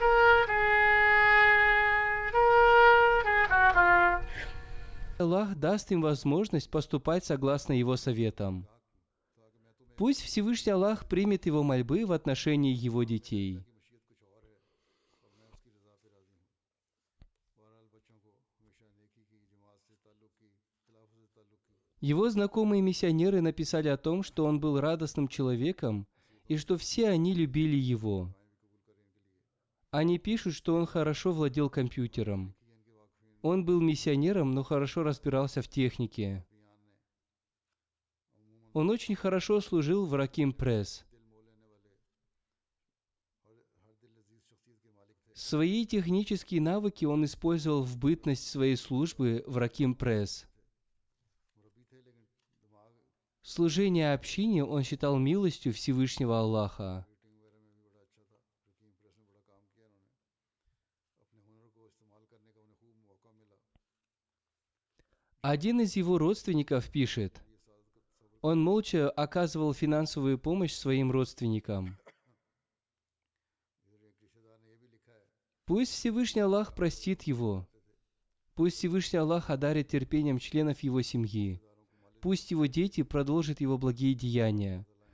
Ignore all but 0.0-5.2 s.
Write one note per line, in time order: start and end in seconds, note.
0.00 0.47 A#4
0.47 2.33 G#4
2.33 3.24 A#4
3.24 3.47 G#4
3.49 3.73 F#4
3.74 4.20 F4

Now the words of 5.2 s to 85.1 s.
Аллах даст им возможность поступать согласно Его советам. Пусть Всевышний Аллах примет его мольбы в отношении его детей. Его знакомые миссионеры написали о том, что он был радостным человеком и что все они любили его. Они пишут, что он хорошо владел компьютером. Он был миссионером, но хорошо разбирался в технике. Он очень хорошо служил в Раким Пресс. Свои технические навыки он использовал в бытность своей службы в Раким Пресс. Служение общине он считал милостью Всевышнего Аллаха. Один из его родственников пишет, он молча оказывал финансовую помощь своим родственникам. Пусть Всевышний Аллах простит его. Пусть Всевышний Аллах одарит терпением членов его семьи. Пусть его дети продолжат его благие деяния.